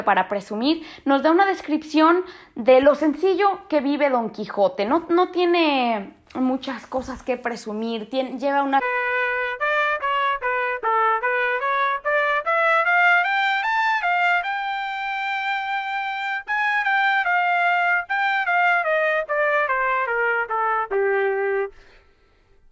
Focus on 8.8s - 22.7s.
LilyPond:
\new Staff \with { instrumentName = "trumpet" } { \time 4/4 \tempo 4 = 149 b'2 d''4 cis''4 | b'4 a'4 b'4 cis''4 | d''4 e''4 f''4 g''4 | a''4 f''4 g''2~ |
g''2. gis''4 | g''4 f''2 g''4 | f''4 dis''4 d''4 c''4 | ais'4 a'4 g'2 | }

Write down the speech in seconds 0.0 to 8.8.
para presumir, nos da una descripción de lo sencillo que vive Don Quijote. No, no tiene muchas cosas que presumir, lleva